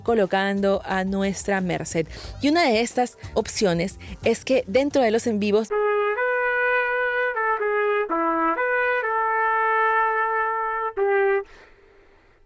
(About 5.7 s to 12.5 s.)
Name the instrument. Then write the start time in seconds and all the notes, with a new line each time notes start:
trumpet
5.70 G#4
6.16 B4
7.35 A4
7.59 G#4
8.09 E4
8.56 B4
9.02 A4
10.97 G4